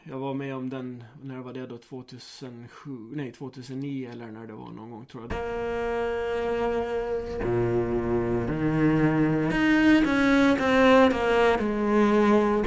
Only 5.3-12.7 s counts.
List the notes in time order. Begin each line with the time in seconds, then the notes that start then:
5.30 A#3
7.43 A#2
8.48 D#3
9.51 D#4
10.04 C#4
10.58 C4
11.11 A#3
11.59 G#3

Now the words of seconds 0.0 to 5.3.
Jag var med om den, när var det då? 2007? Nej, 2009 eller när det var någon gång tror jag.